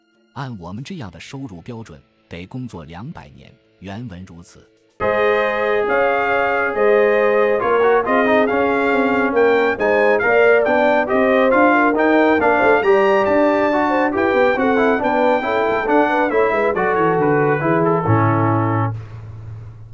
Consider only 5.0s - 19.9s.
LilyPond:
<<
  \new Staff \with { instrumentName = "trumpet" } { \time 4/4 \tempo 4 = 138 dis''2 f''2 | dis''2 cis''4 dis''4 | f''2 g''4 gis''4 | f''4 g''4 dis''4 f''4 |
g''4 f''4 ais''4 a''4~ | a''4 g''4 fis''4 g''4~ | g''4 fis''4 e''4 d''8 cis''8 | b'4. a'2~ a'8 | }
  \new Staff \with { instrumentName = "horn" } { \time 4/4 c''2 cis''2 | c''2 ais'4 gis'4~ | gis'2 ais'4 c''4 | d''2 c''4. ais'8~ |
ais'4. c''8 d''2~ | d''8 c''8 b'4 a'4 b'4 | a'4. b'8 cis''8 b'8 a'4~ | a'4 gis'4 e'2 | }
  \new Staff \with { instrumentName = "trombone" } { \time 4/4 gis'1~ | gis'2 f'8 fis'8 f'8 dis'8 | cis'2. dis'4 | ais'4 d'4 g'4 f'4 |
dis'4 d'4 g'2 | fis'4 g'4 fis'8 e'8 d'4 | e'4 d'4 e'4 fis'4~ | fis'4 e'4 cis'2 | }
  \new Staff \with { instrumentName = "tuba" } { \time 4/4 gis2 cis'2 | gis2 ais4 c'4 | cis'4 c'4 ais4 gis4 | ais4 b4 c'4 d'4 |
dis'4 ais8 a8 g4 d'4~ | d'4 e'8 b8 c'4 b4 | cis'8 a8 d'4 a8 gis8 fis8 e8 | d4 e4 a,2 | }
>>